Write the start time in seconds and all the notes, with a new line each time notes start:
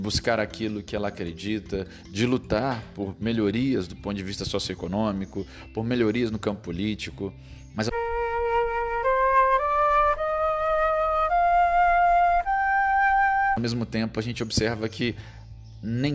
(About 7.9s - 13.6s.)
7.91 A#4
9.03 C5
9.58 D5
10.16 D#5
11.29 F5
12.44 G5